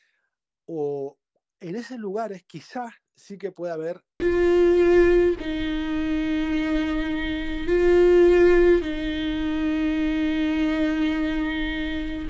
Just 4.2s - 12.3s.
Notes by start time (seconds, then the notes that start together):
4.20 F4
5.40 D#4
7.67 F4
8.81 D#4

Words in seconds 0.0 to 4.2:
o en esos lugares quizás sí que puede haber